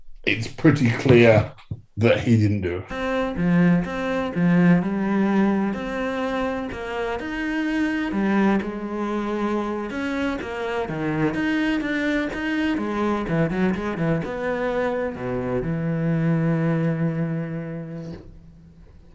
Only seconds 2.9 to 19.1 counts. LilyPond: \new Staff \with { instrumentName = "cello" } { \time 4/4 \tempo 4 = 126 c'4 f4 c'4 f4 | g2 c'2 | ais4 dis'2 g4 | gis2~ gis8. cis'4 ais16~ |
ais8. dis4 dis'4 d'4 dis'16~ | dis'8. gis4 e8 fis8 gis8 e8 b16~ | b4.~ b16 b,4 e4~ e16~ | e1 | }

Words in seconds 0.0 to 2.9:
it's pretty clear that he didn't do it.